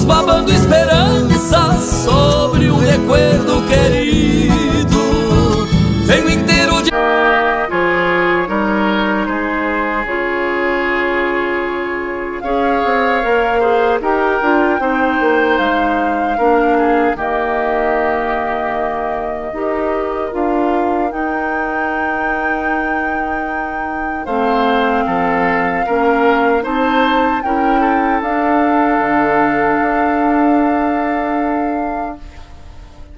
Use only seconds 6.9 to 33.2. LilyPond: <<
  \new Staff \with { instrumentName = "flute" } { \time 4/4 \tempo 4 = 76 dis''4 cis''2 c''4 | cis''2. f''4~ | f''4 g''2 f''4~ | f''4 dis''2.~ |
dis''4 f''4 g''2~ | g''2 f''2~ | f''4 a''4 g''4 f''4~ | f''1 | }
  \new Staff \with { instrumentName = "oboe" } { \time 4/4 g'4 gis'4 ais'4 gis'4~ | gis'2. cis''4~ | cis''8 c''8 ais'4 c''2 | ais'8 gis'8 g'2. |
ais'1~ | ais'2 c''4 a'4 | ais'4 c''4 ais'8 a'4.~ | a'1 | }
  \new Staff \with { instrumentName = "clarinet" } { \time 4/4 ais4 f'4 dis'2 | f'2. gis'4 | ais'8 gis'8 g'8 f'8 dis'2 | d'4 ais2. |
g'4 f'4 dis'2~ | dis'2 c'2 | cis'4 dis'4 e'4 d'4~ | d'1 | }
  \new Staff \with { instrumentName = "bassoon" } { \time 4/4 dis4 f4 g4 gis4 | cis2. cis'8 c'8 | ais4 dis'8 d'8 c'8 ais8 gis4 | ais4 dis2. |
dis'4 d'4 dis'2~ | dis'2 a4 f4 | ais4 c'4 cis'4 d'4 | d4 d'2. | }
>>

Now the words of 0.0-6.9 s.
babando esperança sobre um recuerdo querido. Venho inteiro de